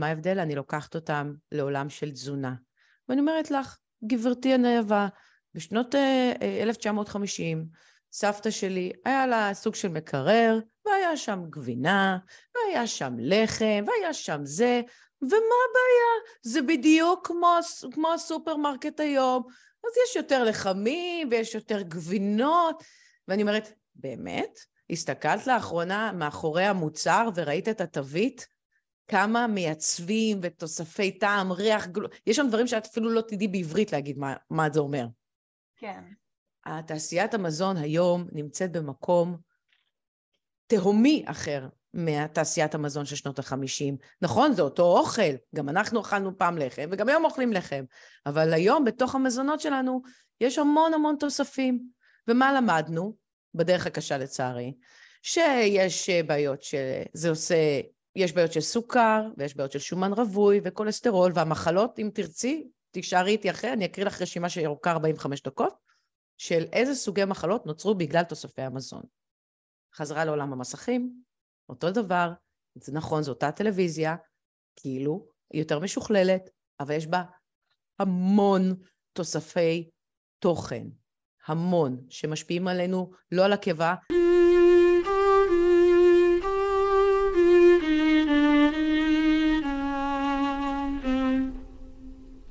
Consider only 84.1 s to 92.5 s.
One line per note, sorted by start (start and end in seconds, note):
84.10 85.02 F4
85.05 85.48 G4
85.48 86.40 F4
86.42 87.34 G4
87.34 87.80 F4
87.81 88.26 D#4
88.26 88.72 D4
88.72 89.61 D#4
89.61 91.00 C#4
91.02 91.48 C4